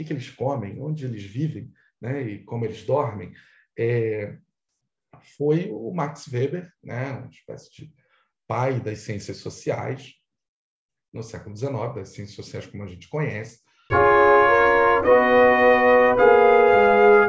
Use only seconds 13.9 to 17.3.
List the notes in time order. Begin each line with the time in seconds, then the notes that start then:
13.90 C#4 F4 G#4 C#5
14.48 A#4
15.03 B3 F#4 B4 D#5
16.17 A#3 G#4 F5
16.73 G#3